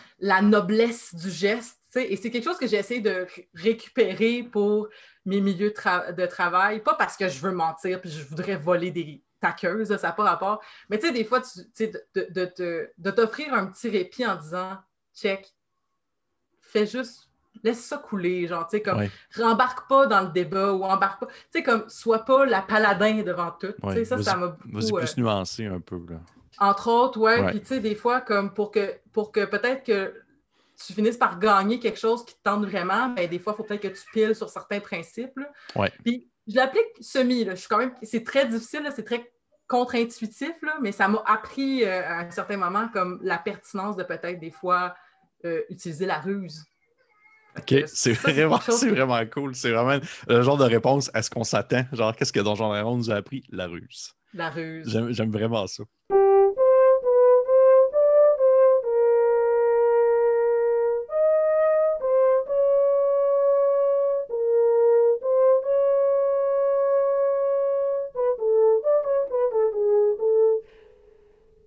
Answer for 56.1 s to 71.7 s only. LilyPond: \new Staff \with { instrumentName = "horn" } { \time 4/4 \tempo 4 = 132 g'4 c''4 b'4 c''4 | d''4 c''4 ais'2~ | ais'2. dis''4~ | dis''4 c''4 cis''2~ |
cis''2 ais'2 | c''4 cis''2.~ | cis''2~ cis''8 b'8 a'4 | d''8 cis''8 b'8 a'8 gis'4 a'4 | }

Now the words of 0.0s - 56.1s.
la noblesse du geste. Et c'est quelque chose que j'ai essayé de récupérer pour mes milieux de travail, pas parce que je veux mentir puis je voudrais voler des taqueuses, ça n'a pas rapport, mais tu sais, des fois, tu, de, de t'offrir un petit répit en disant check, fais juste laisse ça couler, genre, tu sais, comme, rembarque pas dans le débat ou embarque pas, tu sais, comme, sois pas la paladin devant tout, tu sais, ça, ça m'a beaucoup... Vas-y plus euh, nuancé un peu, là. Entre autres, ouais. Puis, tu sais, des fois, comme pour que, pour que peut-être que tu finisses par gagner quelque chose qui te tente vraiment, mais des fois, il faut peut-être que tu piles sur certains principes. Ouais. Puis, je l'applique semi. Là. Je suis quand même. C'est très difficile, c'est très contre-intuitif, mais ça m'a appris euh, à un certain moment comme la pertinence de peut-être des fois euh, utiliser la ruse. OK, c'est vraiment, vraiment cool. C'est vraiment le genre de réponse à ce qu'on s'attend. Genre, qu'est-ce que Donjon Dragon nous a appris? La ruse. La ruse. J'aime vraiment ça.